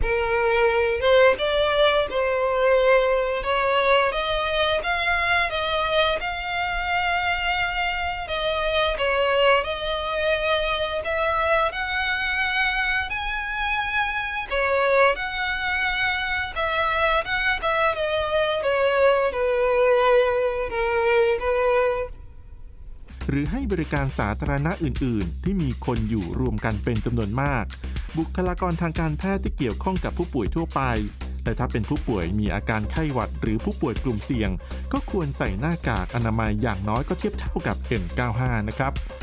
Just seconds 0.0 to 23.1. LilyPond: \new Staff \with { instrumentName = "violin" } { \time 4/4 \tempo 4 = 87 ais'4. c''8 d''4 c''4~ | c''4 cis''4 dis''4 f''4 | dis''4 f''2. | dis''4 cis''4 dis''2 |
e''4 fis''2 gis''4~ | gis''4 cis''4 fis''2 | e''4 fis''8 e''8 dis''4 cis''4 | b'2 ais'4 b'4 | }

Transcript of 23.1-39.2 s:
หรือให้บริการสาธารณะอื่น ๆ ที่มีคนอยู่รวมกันเป็นจำนวนมากบุคลากรทางการแพทย์ที่เกี่ยวข้องกับผู้ป่วยทั่วไปแต่ถ้าเป็นผู้ป่วยมีอาการไข้หวัด หรือผู้ป่วยกลุ่มเสี่ยง ก็ควรใส่หน้ากากอนามัยอย่างน้อยก็เทียบเท่ากับ N95 นะครับ